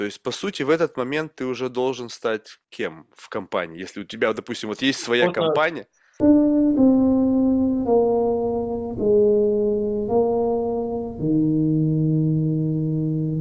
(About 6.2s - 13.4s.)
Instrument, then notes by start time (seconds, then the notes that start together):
tuba
6.20 D4
6.76 C4
7.85 A#3
8.99 G#3
10.08 A#3
11.18 D#3